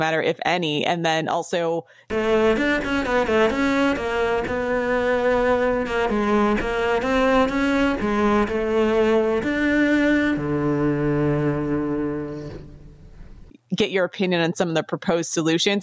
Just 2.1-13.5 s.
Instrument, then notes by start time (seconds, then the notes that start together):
cello
2.10 A3
2.57 D4
2.84 C#4
3.05 B3
3.26 A3
3.50 C#4
3.96 A#3
4.47 B3
5.86 A#3
6.09 G#3
6.60 A#3
7.02 C4
7.48 C#4
8.00 G#3
8.48 A3
9.43 D4
10.36 D3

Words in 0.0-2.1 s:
Matter, if any, and then also